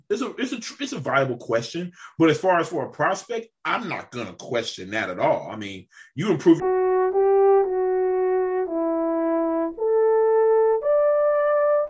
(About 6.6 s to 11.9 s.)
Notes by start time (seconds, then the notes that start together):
6.60 F#4
7.12 G4
7.64 F#4
8.67 E4
9.77 A4
10.82 D5